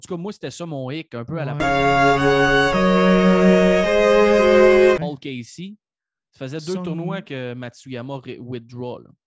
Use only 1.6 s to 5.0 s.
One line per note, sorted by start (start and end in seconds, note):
1.60 2.72 C#3
1.60 2.72 G#4
1.60 3.85 C#5
1.60 2.17 F5
2.17 2.72 F#5
2.72 3.82 F#3
2.72 3.83 A#4
2.72 4.98 D#5
3.82 4.95 G#3
3.82 4.39 G#4
3.82 4.98 C5
4.39 4.95 F#4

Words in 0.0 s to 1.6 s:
En tout cas, moi, c'était ça mon hic, un peu à la.